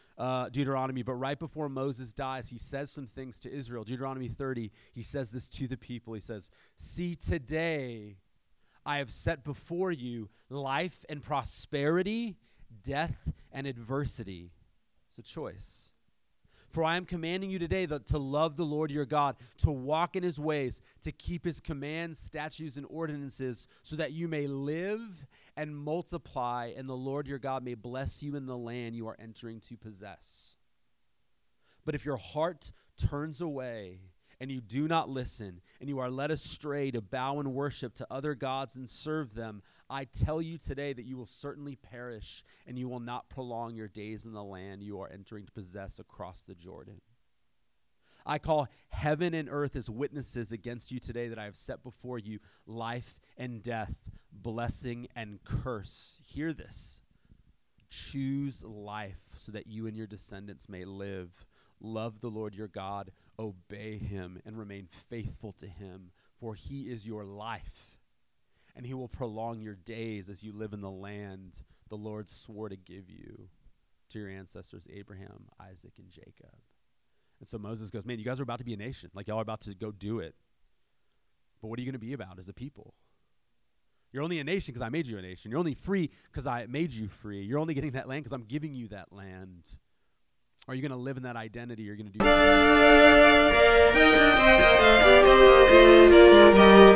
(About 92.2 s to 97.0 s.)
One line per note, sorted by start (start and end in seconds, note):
92.20 93.51 D4
92.20 93.49 A4
92.20 93.96 D5
92.20 93.93 F5
93.49 93.94 A#3
93.49 94.36 A#4
93.93 94.15 D#4
93.93 95.02 D#5
93.93 94.79 G5
94.16 94.36 D4
94.36 94.58 C4
94.36 95.03 C5
94.61 94.78 A#3
94.78 95.00 A3
94.78 95.23 F5
95.01 95.23 B3
95.01 95.67 G4
95.01 95.23 D5
95.23 95.45 C4
95.23 96.10 C5
95.23 96.10 D#5
95.45 95.67 A#3
95.69 96.10 A3
95.69 96.55 F4
96.10 96.30 A#3
96.10 96.95 A#4
96.10 96.55 D5
96.30 96.52 G#3
96.52 96.95 G3
96.52 96.95 G4
96.52 96.95 D#5